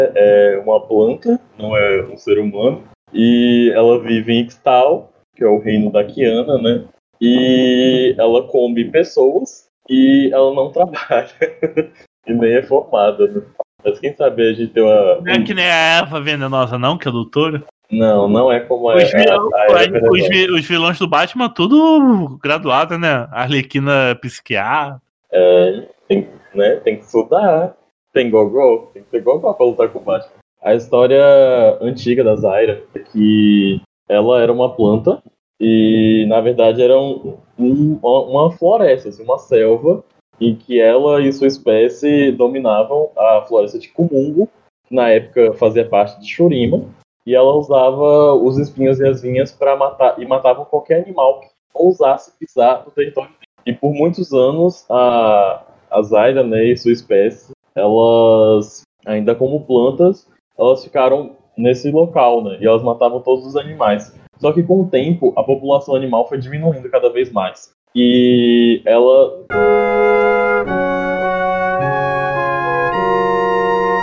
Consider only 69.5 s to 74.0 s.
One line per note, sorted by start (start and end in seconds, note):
69.50 70.66 G#3
69.50 70.64 G#4
69.50 70.66 B4
69.50 70.63 F5
70.64 71.79 F#3
70.64 71.21 C#4
70.64 72.64 C#5
70.64 71.79 F#5
71.21 72.34 F#4
71.79 72.92 C#3
71.79 72.92 G#5
72.34 74.02 F4
72.64 72.92 B4
72.92 74.02 F#3
72.92 74.02 A#4
72.92 74.02 A#5